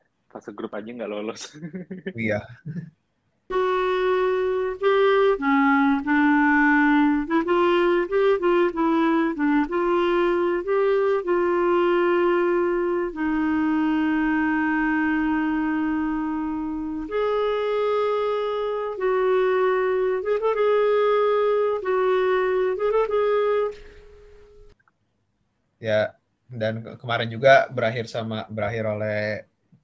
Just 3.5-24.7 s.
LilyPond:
\new Staff \with { instrumentName = "clarinet" } { \time 4/4 \tempo 4 = 95 fis'2 g'4 cis'4 | d'2 e'16 f'4 g'8 f'16~ | f'16 e'4 d'8 f'4. g'8.~ | g'16 f'2. dis'8.~ |
dis'1~ | dis'4. gis'2~ gis'8~ | gis'8 fis'2 gis'16 a'16 gis'4~ | gis'4 fis'4. gis'16 a'16 gis'4 | }